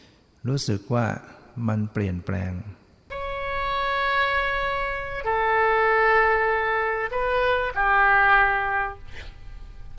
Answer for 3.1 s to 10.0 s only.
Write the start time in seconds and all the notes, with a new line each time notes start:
3.10 C#5
5.24 A4
7.11 B4
7.74 G4